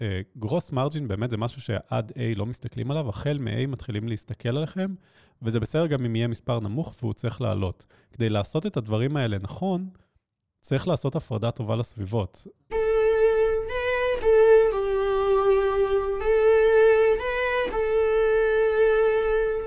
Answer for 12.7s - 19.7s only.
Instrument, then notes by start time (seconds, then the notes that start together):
viola
12.71 A4
13.69 B4
14.22 A4
14.71 G4
16.20 A4
17.19 B4
17.71 A4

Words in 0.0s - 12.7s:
גרוס מרג'ין באמת זה משהו שעד A לא מסתכלים עליו, החל מ-A מתחילים להסתכל עליכם, וזה בסדר גם אם יהיה מספר נמוך והוא צריך לעלות. כדי לעשות את הדברים האלה נכון, צריך לעשות הפרדה טובה לסביבות.